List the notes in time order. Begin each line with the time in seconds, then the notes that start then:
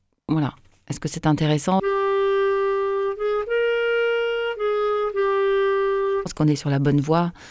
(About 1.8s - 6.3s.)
1.80 G4
3.16 G#4
3.46 A#4
4.56 G#4
5.13 G4